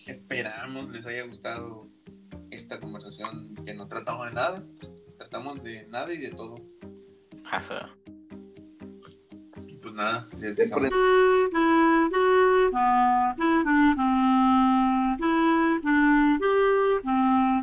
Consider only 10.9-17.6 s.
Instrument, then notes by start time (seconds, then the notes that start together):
clarinet
10.90 F#4
11.51 E4
12.10 F#4
12.72 B3
13.38 E4
13.64 D4
13.96 C4
15.19 E4
15.82 D4
16.39 G4
17.03 C4